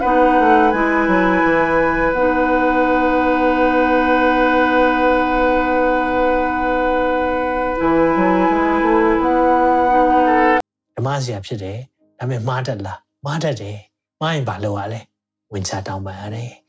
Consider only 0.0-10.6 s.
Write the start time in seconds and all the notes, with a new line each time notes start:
0.00 B3 D#4 B4 F#5
0.39 A3
0.70 G#3 E4 G#5
1.07 F#3
1.44 E3
2.11 B3 D#4 F#5
7.77 E3 E4 G#5
8.15 F#3
8.49 G#3
8.81 A3
9.20 B3 F#5
9.88 D#4
10.25 A4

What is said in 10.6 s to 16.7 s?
ဓမ္မဆရာဖြစ်တယ်ဒါပေမဲ့မှားတတ်လားမှားတတ်တယ်မှားရင်ဘာလုပ်ရလဲဝင်ချတောင်းပန်ရတယ်